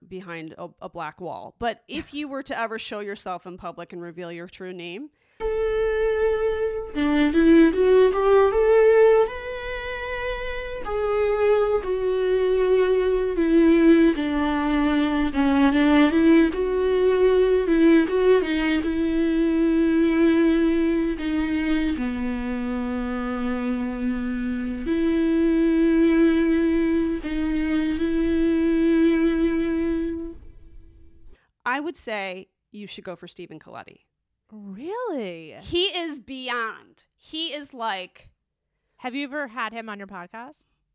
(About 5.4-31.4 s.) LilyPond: \new Staff \with { instrumentName = "viola" } { \time 4/4 \tempo 4 = 77 a'2 d'8 e'8 fis'8 g'8 | a'4 b'2 gis'4~ | gis'16 fis'2 e'4 d'8.~ | d'8. cis'8 d'8 e'8 fis'4. e'16~ |
e'16 fis'8 dis'8 e'2~ e'8.~ | e'16 dis'4 b2~ b8.~ | b4 e'2. | dis'4 e'2. | }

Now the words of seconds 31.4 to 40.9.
I would say you should go for Stephen Colletti. Really? He is beyond. He is like Have you ever had him on your podcast?